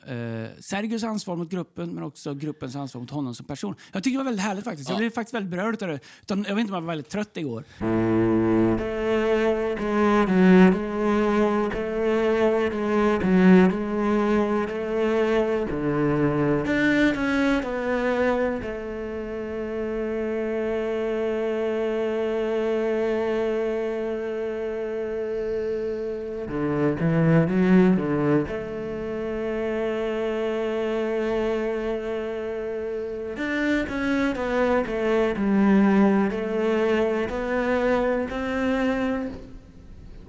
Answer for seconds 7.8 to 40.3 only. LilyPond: \new Staff \with { instrumentName = "cello" } { \time 4/4 \tempo 4 = 61 a,4 a4 gis8 fis8 gis4 | a4 gis8 fis8 gis4 a4 | d4 d'8 cis'8 b4 a4~ | a1~ |
a2. d8 e8 | fis8 d8 a2.~ | a2 d'8 cis'8 b8 a8 | g4 a4 b4 c'4 | }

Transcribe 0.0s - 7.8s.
Eh, Sergios ansvar mot gruppen, men också gruppens ansvar mot honom som person. Jag tycker det var väldigt härligt faktiskt. Jag Ja. blev faktiskt väldigt berörd av det. Utan, jag vet inte om jag var väldigt trött igår,